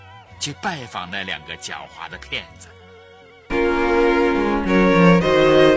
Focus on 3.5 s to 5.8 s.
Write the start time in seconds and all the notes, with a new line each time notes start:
3.50 A#3 C#4 F4 A#4
4.35 G#3
4.64 F#3 A#4 C#5
4.92 F3
5.20 D#3 F#4 C5 D#5